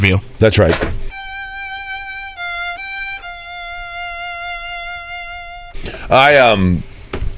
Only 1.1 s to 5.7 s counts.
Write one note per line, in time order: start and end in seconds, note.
1.10 2.36 G5
2.36 2.76 F5
2.76 3.18 G5
3.21 5.73 F5